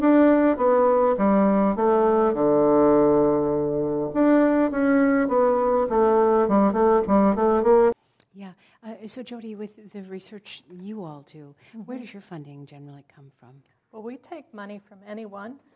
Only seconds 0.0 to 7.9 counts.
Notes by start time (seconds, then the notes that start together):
0.00 D4
0.57 B3
1.17 G3
1.75 A3
2.33 D3
4.13 D4
4.71 C#4
5.28 B3
5.89 A3
6.48 G3
6.72 A3
7.07 G3
7.35 A3
7.63 A#3